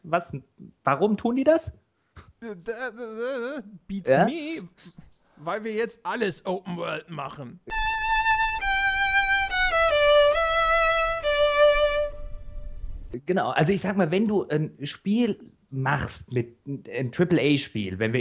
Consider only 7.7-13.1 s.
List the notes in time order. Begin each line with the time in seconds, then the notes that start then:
7.70 A5
8.60 G5
9.50 F#5
9.71 E5
9.90 D5
10.33 E5
11.22 D5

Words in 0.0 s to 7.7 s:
Was, warum tun die das? Beats ja? me, weil wir jetzt alles Open World machen.